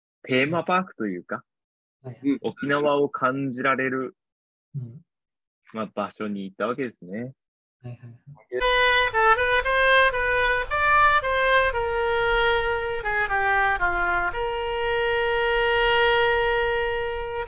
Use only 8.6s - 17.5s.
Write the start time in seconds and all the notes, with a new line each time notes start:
8.60 B4
9.13 A4
9.36 B4
9.64 C5
10.12 B4
10.70 D5
11.22 C5
11.73 A#4
13.03 G#4
13.28 G4
13.79 F4
14.32 A#4